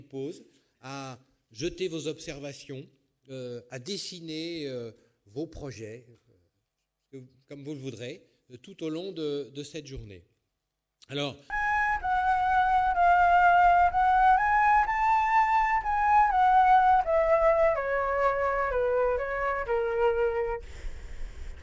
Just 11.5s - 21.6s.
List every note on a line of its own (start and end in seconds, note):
11.50 11.98 G#5
12.01 12.94 F#5
12.94 13.90 F5
13.91 14.37 F#5
14.37 14.85 G#5
14.86 15.82 A5
15.83 16.30 G#5
16.30 17.02 F#5
17.04 17.75 E5
17.75 18.70 C#5
18.70 19.17 B4
19.17 19.65 C#5
19.66 20.62 A#4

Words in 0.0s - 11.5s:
pauses, à jeter vos observations, à dessiner vos projets, comme vous le voudrez, tout au long de, de cette journée. Alors,